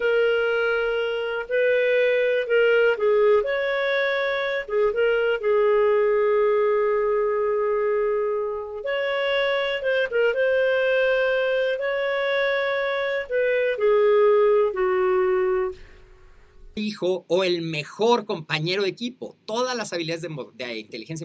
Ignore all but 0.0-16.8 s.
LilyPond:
\new Staff \with { instrumentName = "clarinet" } { \time 4/4 \tempo 4 = 122 ais'2. b'4~ | b'4 ais'4 gis'4 cis''4~ | cis''4. gis'8 ais'4 gis'4~ | gis'1~ |
gis'2 cis''2 | c''8 ais'8 c''2. | cis''2. b'4 | gis'2 fis'2 | }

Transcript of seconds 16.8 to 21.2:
hijo o el mejor compañero de equipo. Todas las habilidades de, inteligencia